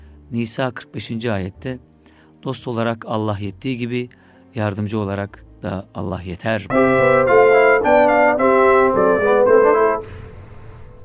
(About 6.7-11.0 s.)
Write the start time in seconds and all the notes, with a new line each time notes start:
6.70 C4 G4 C5 E5
6.99 B3
7.26 A3 F4 F5
7.52 E4
7.82 B3 D4 D5 G5
8.07 F5
8.37 C4 G4 E5
8.93 F#3 A4 D5
9.17 G#3 B3 B4
9.45 A3 C4 C5
9.62 D4
9.72 E4 A4